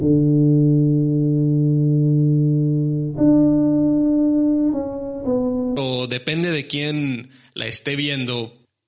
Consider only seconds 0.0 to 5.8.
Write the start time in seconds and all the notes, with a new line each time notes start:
0.00 D3
3.17 D4
4.72 C#4
5.25 B3